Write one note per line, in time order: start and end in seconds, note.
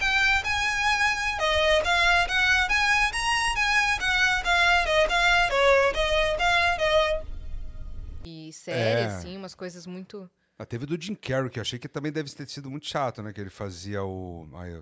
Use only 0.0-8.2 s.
0.00 0.43 G5
0.44 1.39 G#5
1.39 1.82 D#5
1.84 2.27 F5
2.28 2.69 F#5
2.69 3.12 G#5
3.12 3.55 A#5
3.55 3.98 G#5
4.00 4.43 F#5
4.44 4.85 F5
4.85 5.07 D#5
5.09 5.50 F5
5.50 5.93 C#5
5.94 6.37 D#5
6.38 6.78 F5
6.78 7.21 D#5